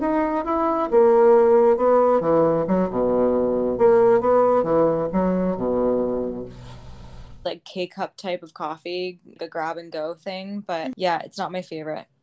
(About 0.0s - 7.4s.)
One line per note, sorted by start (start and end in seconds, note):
0.00 0.44 D#4
0.44 0.89 E4
0.90 1.77 A#3
1.77 2.20 B3
2.20 2.65 E3
2.67 2.89 F#3
2.89 3.78 B2
3.78 4.20 A#3
4.20 4.63 B3
4.63 5.07 E3
5.12 5.56 F#3
5.56 6.45 B2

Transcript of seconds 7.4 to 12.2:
like K cup type of coffee, a grab and go thing. But yeah, it's not my favorite.